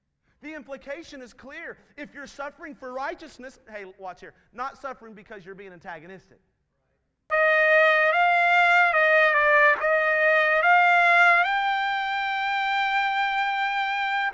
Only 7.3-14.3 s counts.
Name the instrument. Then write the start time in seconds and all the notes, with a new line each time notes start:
trumpet
7.30 D#5
8.12 F5
8.93 D#5
9.34 D5
9.80 D#5
10.62 F5
11.44 G5